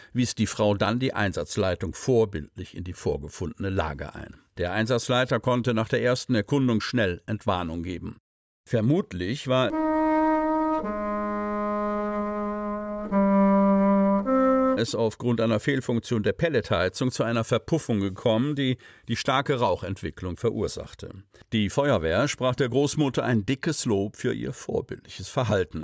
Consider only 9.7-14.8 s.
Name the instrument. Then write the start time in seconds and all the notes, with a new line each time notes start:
bassoon
9.70 D#4
10.83 G#3
13.10 G3
14.23 C4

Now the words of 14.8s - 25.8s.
es aufgrund einer Fehlfunktion der Pelletheizung zu einer Verpuffung gekommen, die die starke Rauchentwicklung verursachte. Die Feuerwehr sprach der Großmutter ein dickes Lob für ihr vorbildliches Verhalten